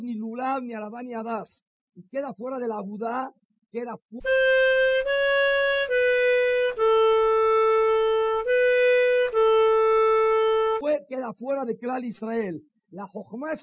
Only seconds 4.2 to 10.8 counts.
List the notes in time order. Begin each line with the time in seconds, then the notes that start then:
4.24 C5
5.05 C#5
5.88 B4
6.76 A4
8.45 B4
9.32 A4